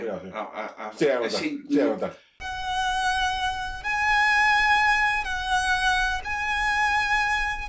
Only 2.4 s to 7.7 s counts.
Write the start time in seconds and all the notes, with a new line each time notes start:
2.40 F#5
3.83 G#5
5.24 F#5
6.24 G#5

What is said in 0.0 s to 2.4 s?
Ja, jeg, jeg, jeg, jeg, jeg, jeg, jeg, jeg, til.